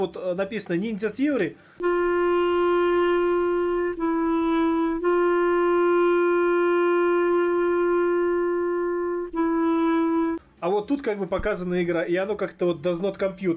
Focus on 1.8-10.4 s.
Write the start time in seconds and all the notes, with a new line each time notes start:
1.80 F4
3.96 E4
4.99 F4
9.32 E4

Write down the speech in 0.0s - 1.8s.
вот э, написано Ninja Theory,